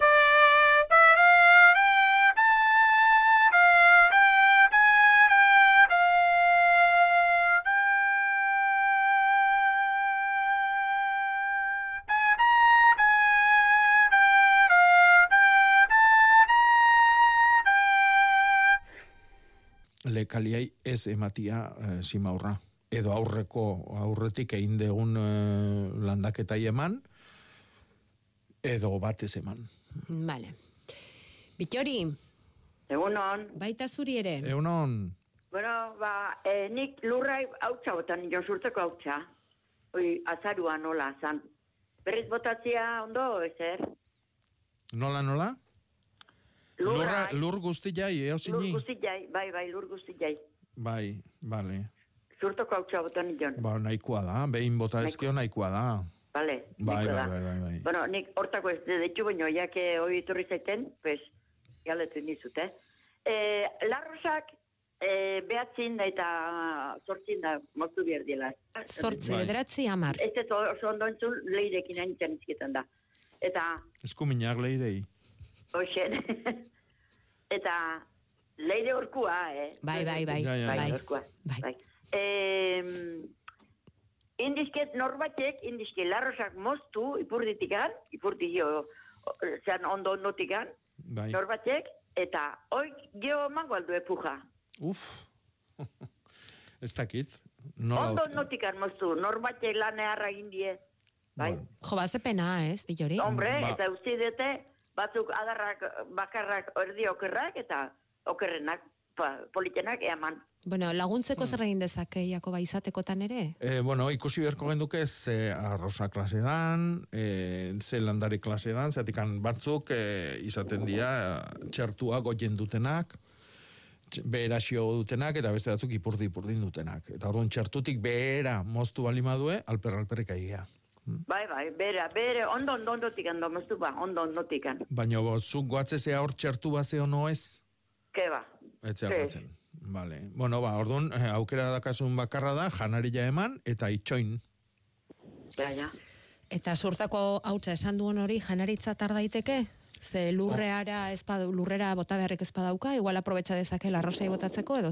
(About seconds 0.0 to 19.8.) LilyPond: \new Staff \with { instrumentName = "trumpet" } { \time 4/4 \tempo 4 = 102 d''4. e''8 f''4 g''4 | a''2 f''4 g''4 | gis''4 g''4 f''2~ | f''4 g''2.~ |
g''1~ | g''8 gis''8 ais''4 gis''2 | g''4 f''4 g''4 a''4 | ais''2 g''2 | }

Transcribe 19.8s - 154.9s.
lekaliai ez ematia e, simaurra. Edo aurreko aurretik egin degun e, landaketai eman, edo batez eman. Bale. Bitori, Egunon. baita zuri ere. Egunon, Bueno, ba, e, nik lurra hautsa botan, jo surteko hautsa. Oi, azarua nola, zan. Berriz botatzia ondo, ezer? nola nola? Lurra, Lurra, lur guzti jai, eo lur zini? guzti jai, bai, bai, lur guzti jai. Bai, bale. Surtoko hautsa botan jon. Ba, nahikoa da, behin bota ezkio nahikoa da. Vale, Bai, bai, bai, bai, bai. Bueno, nik hortako ez ditu baino, ja que hoi iturri zaiten, pues, galetu nizut, eh? E, larrosak, e, behatzin da eta sortzin da moztu behar dela. Zortzi, Bai. bederatzi, amar. Ez ez oso ondo entzun, leirekin haintzen izketan da. Eta, Eskuminak leirei. hoxen, eta leire orkua, eh? Bai, bai, bai. Ja, ja, ja. Bai, orkua. Bai. Eh, indizket norbatek, indizke larrosak moztu, ipurditikan, ipurditio, zean ondo ondotikan, Bai. norbatek, eta hoi geho mango aldu epuja. Uf. ez dakit. Nola Ondo ondotikan moztu, norbatek lan eharra indie. Bai. Jo, bazepena, ez, Bitori? Hombre, Ba- eta uste dute, batzuk adarrak, bakarrak erdi okerrak, eta okerrenak, pa, politenak eaman. Bueno, laguntzeko Hmm. zer egin dezake Jakoba izatekotan ere? E, bueno, ikusi beharko genduke ze arrosa klase dan, e, ze landari klase dan, zatikan batzuk e, izaten dira e, txertua goien dutenak, beherazio dutenak, eta beste batzuk ipurdi ipurdin dutenak. Eta orduan txertutik behera moztu balimadue, alper alperrik aigia. Bai, bai, bere, bere, ondo, ondo, ondotikan, domoztu ba, ondo, ondotikan. Baina bo, zuk goatze zea hor txertu bazeo no ez, Ke ba. etzea Sí. Vale. Bueno, ba, orduan, eh, aukera dakasun bakarra da, janaria eman, eta itxoin. Ja, ja. Eta surtako hautsa esan duen hori janaritza tar daiteke? Ze lurreara ez badu, lurrera bota beharrek ez badauka, igual aprobetxa dezake larrosei botatzeko edo